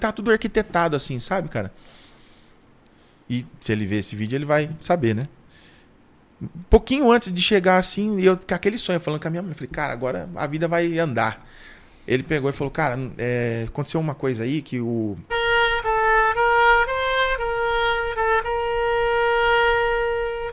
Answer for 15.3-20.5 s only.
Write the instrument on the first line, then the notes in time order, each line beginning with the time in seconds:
oboe
15.30 A#4
15.84 A4
16.35 A#4
16.86 C5
17.38 A#4
18.16 A4
18.44 A#4